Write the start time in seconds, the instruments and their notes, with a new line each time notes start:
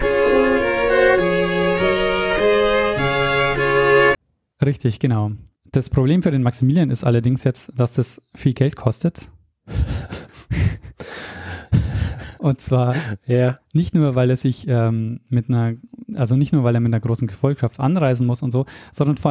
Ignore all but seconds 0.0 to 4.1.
0.00 tuba C#4, cello F4, violin G#4 C#5
0.30 tuba C4
0.59 tuba A#3, violin A#4
0.89 cello F#4, violin C5
1.17 tuba F3, cello G#4, violin C#5
1.77 tuba F#3, cello A#4, violin D#5
2.35 tuba G#3, cello G#4, violin C5
2.96 tuba C#3, violin C#5 F5
3.55 cello F4, violin G#4 C#5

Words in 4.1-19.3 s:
Richtig, genau. Das Problem für den Maximilian ist allerdings jetzt, dass das viel Geld kostet. Und zwar yeah. nicht nur, weil er sich ähm, mit einer, also nicht nur, weil er mit einer großen Gefolgschaft anreisen muss und so, sondern vor